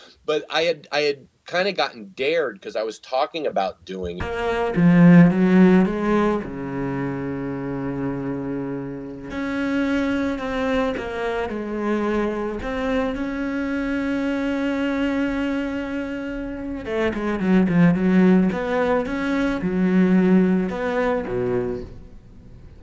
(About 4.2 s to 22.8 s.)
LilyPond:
\new Staff \with { instrumentName = "cello" } { \time 4/4 \tempo 4 = 109 ais4 f4 fis4 gis4 | cis1~ | cis4~ cis16 cis'2 c'8.~ | c'16 ais4 gis2 c'8.~ |
c'16 cis'2.~ cis'8.~ | cis'2. a8 gis8 | fis8 f8 fis4 b4 cis'4 | fis2 b4 b,4 | }